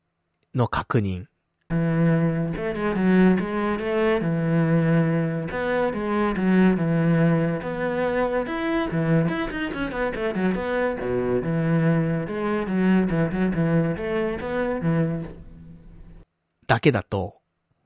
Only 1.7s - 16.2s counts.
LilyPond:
\new Staff \with { instrumentName = "cello" } { \time 4/4 \tempo 4 = 142 e2 a8 gis8 fis4 | gis4 a4 e2~ | e4 b4 gis4 fis4 | e2 b2 |
e'4 e4 e'8 dis'8 cis'8 b8 | a8 fis8 b4 b,4 e4~ | e4 gis4 fis4 e8 fis8 | e4 a4 b4 e4 | }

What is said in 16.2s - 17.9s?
だけだと、